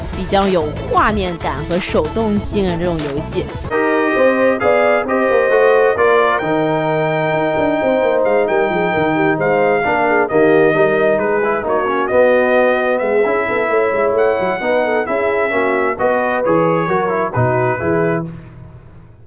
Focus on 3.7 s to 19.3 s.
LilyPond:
<<
  \new Staff \with { instrumentName = "trumpet" } { \time 4/4 \tempo 4 = 132 dis''2 f''4 dis''4~ | dis''4 d''4 g''2~ | g''2 f''8 g''4.~ | g''8 f''2 dis''4.~ |
dis''8 b'4 cis''4 dis''4.~ | dis''8 e''2~ e''8 fis''4~ | fis''4 e''2 dis''4 | cis''2 b'2 | }
  \new Staff \with { instrumentName = "horn" } { \time 4/4 ais'4 c''4 d''4 c''4~ | c''4 ais'2.~ | ais'4 c''4. ais'8 gis'8 ais'8 | g'8 c''4 ais'8 gis'8 g'4 ais'8~ |
ais'8 gis'4 fis'2~ fis'8~ | fis'8 gis'4 a'8 cis''2 | b'8 a'8 gis'4 fis'4 b'4~ | b'4 ais'4 fis'4 gis'4 | }
  \new Staff \with { instrumentName = "trombone" } { \time 4/4 g'2 gis'4 g'4 | fis'4 f'4 dis'2~ | dis'1~ | dis'4. d'4 ais4 dis'8~ |
dis'4 e'8 dis'8 cis'8 b4.~ | b4 e'2. | dis'4 e'4 cis'4 fis'4 | gis'4 fis'8 e'8 dis'4 e'4 | }
  \new Staff \with { instrumentName = "tuba" } { \time 4/4 dis'4 c'4 b4 c'8 ais8 | a4 ais4 dis2 | dis'8 d'8 c'8 ais8 gis8 g8 f8 dis8~ | dis8 gis4 ais4 dis4 g8~ |
g8 gis4 ais4 b4.~ | b8 gis8 cis'8 b8 a8 gis8 a8 fis8 | b4 cis'4 ais4 b4 | e4 fis4 b,4 e4 | }
>>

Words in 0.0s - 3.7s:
比较有画面感和手动性的这种游戏。